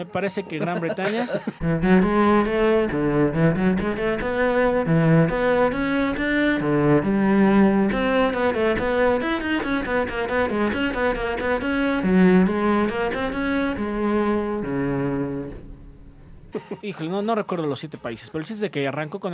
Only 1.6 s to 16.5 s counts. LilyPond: \new Staff \with { instrumentName = "cello" } { \time 4/4 \tempo 4 = 138 e8 fis8 gis4 a4 d4 | e8 fis8 gis8 a8 b4. e8~ | e8 b4 cis'4 d'4 d8~ | d8 g2 c'4 b8 |
a8 b4 e'8 dis'8 cis'8 b8 ais8 | b8 gis8 cis'8 b8 ais8 b8 cis'4 | fis4 gis4 ais8 c'8 cis'4 | gis2 cis2 | }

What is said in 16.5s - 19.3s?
híjole, no, no recuerdo los siete países, pero el chiste es de que arrancó con